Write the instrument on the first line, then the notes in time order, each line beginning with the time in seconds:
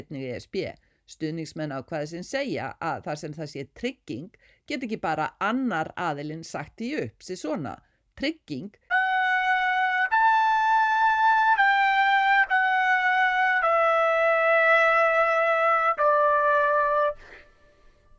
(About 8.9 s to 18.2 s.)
trumpet
8.90 F#5
10.10 A5
11.57 G5
12.49 F#5
13.62 E5
15.97 D5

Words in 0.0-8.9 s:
einnig ESB. Stuðningsmenn á hvaði sem segja að þar sem það sé trygging get ekki bara annar aðilinn sagt í upp sér svona. Trygging